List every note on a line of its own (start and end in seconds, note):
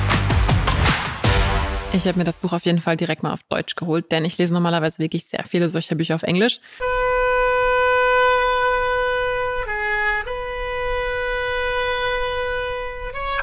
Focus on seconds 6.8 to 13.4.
6.80 9.66 B4
9.66 10.24 G#4
10.26 13.13 B4
13.13 13.42 C#5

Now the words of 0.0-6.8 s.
Ich habe mir das Buch auf jeden Fall direkt mal auf Deutsch geholt, denn ich lese normalerweise wirklich sehr viele solcher Bücher auf Englisch.